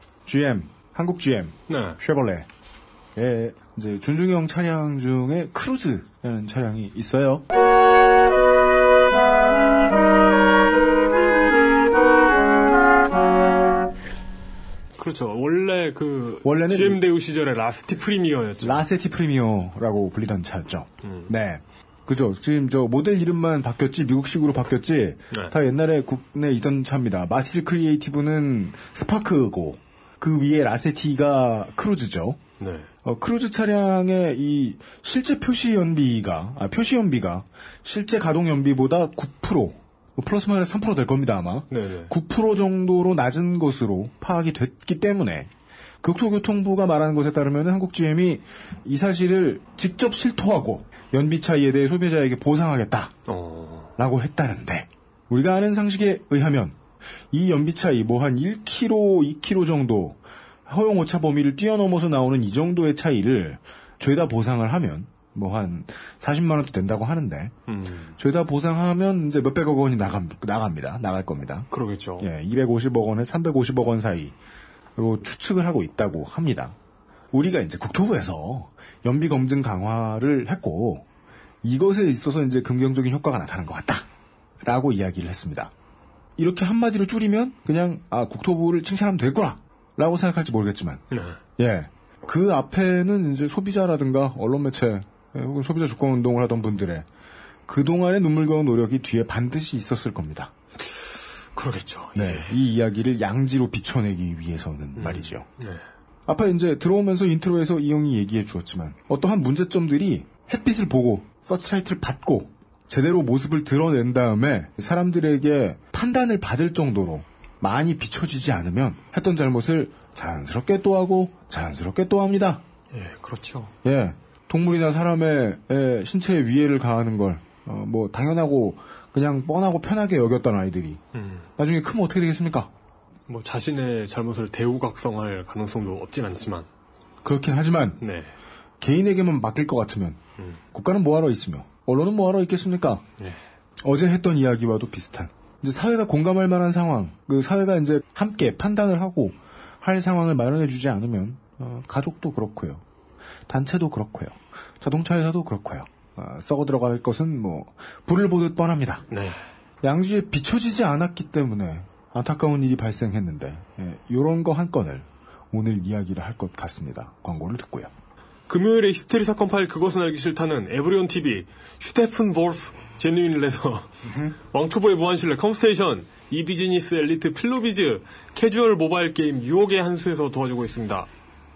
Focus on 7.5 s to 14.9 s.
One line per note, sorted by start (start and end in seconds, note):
7.50 8.32 A#3
7.50 9.11 F#4
7.50 8.29 C#5
7.50 8.29 F#5
8.29 9.10 B3
8.29 9.89 B4
8.29 9.09 D#5
9.10 9.89 G#3
9.10 9.51 B3
9.10 9.90 E5
9.51 9.91 C#4
9.89 10.69 G3
9.89 11.12 D#4
9.89 11.10 A#4
9.89 10.30 D#5
10.30 10.70 C#5
10.70 11.50 G#3
10.70 11.51 B4
11.11 11.31 F4
11.11 11.91 G#4
11.31 11.49 D#4
11.49 11.90 A#3
11.49 11.89 C#4
11.49 12.28 A#4
11.92 12.29 B3
11.92 12.32 D#4
11.92 12.71 F#4
12.28 12.68 G#3
12.28 13.10 C#4
12.28 13.08 G#4
12.68 13.08 B3
12.68 13.08 F4
13.08 13.91 F#3
13.08 13.91 A#3
13.08 13.88 C#4
13.08 13.90 F#4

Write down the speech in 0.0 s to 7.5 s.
GM, 한국 GM, 네. 쉐보레의 이제 준중형 차량 중에 크루즈라는 차량이 있어요.